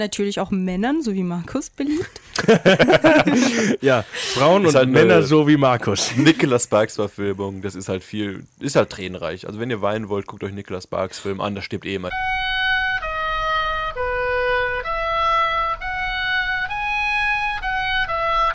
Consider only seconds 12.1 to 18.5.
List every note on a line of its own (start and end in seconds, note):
12.10 13.01 F#5
13.01 13.93 D#5
13.95 14.83 B4
14.83 15.75 E5
15.80 16.69 F#5
16.69 17.61 G#5
17.61 18.07 F#5
18.07 18.53 E5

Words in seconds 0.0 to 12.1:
natürlich auch Männern, so wie Markus beliebt. Ja, Frauen Ist und halt Männer so wie Markus. Nicholas Sparks Verfilmung, das ist halt viel, ist halt tränenreich. Also wenn ihr weinen wollt, guckt euch Nicholas Sparks Film an, da stirbt eh immer